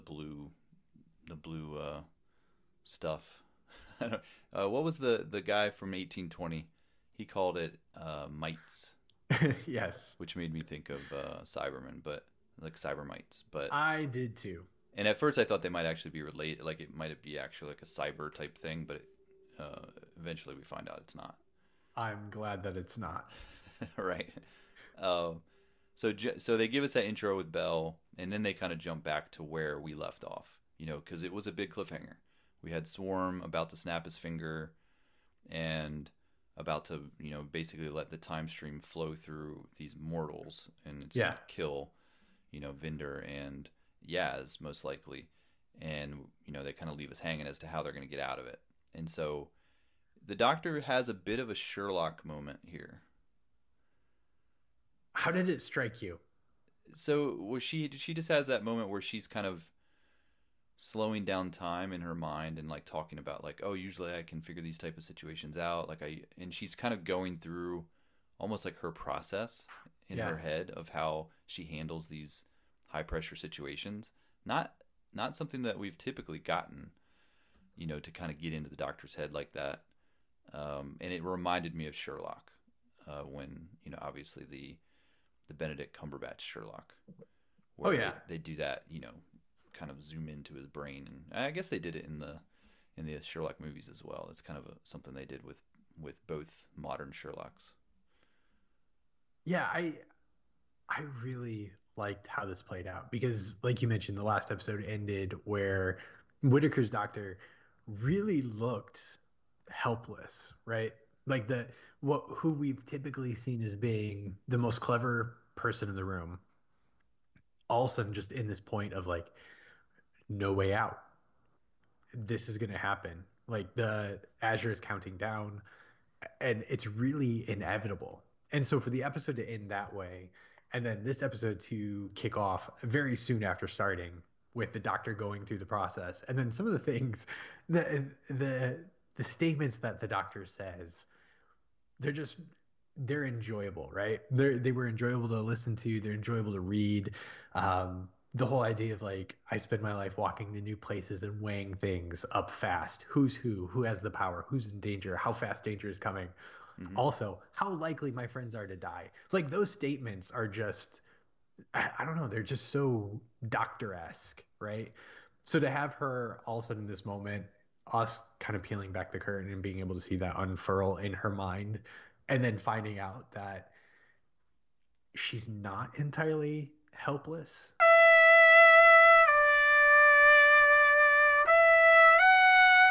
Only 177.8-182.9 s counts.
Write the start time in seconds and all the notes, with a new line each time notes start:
177.80 E5
179.26 D5
181.46 E5
182.18 F#5